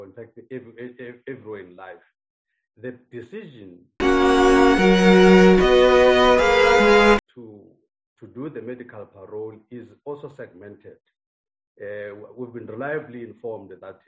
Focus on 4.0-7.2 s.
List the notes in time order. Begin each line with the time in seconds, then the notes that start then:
4.00 A#3 C#4 F#4 F#5
4.77 F#3 F#4 A#4
5.58 B3 B4 D#5
6.37 A#3 G#4 F5
6.79 G#3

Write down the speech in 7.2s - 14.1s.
to to do the medical parole is also segmented. Uh, we've been reliably informed that